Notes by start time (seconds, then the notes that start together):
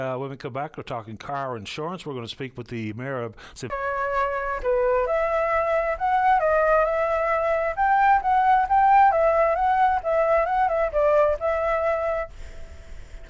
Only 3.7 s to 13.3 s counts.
3.70 C#5
4.62 B4
5.06 E5
5.98 F#5
6.39 D#5
6.84 E5
7.76 G5
8.21 F#5
8.68 G5
9.11 E5
9.55 F#5
10.03 E5
10.45 F#5
10.68 E5
10.92 D5
11.39 E5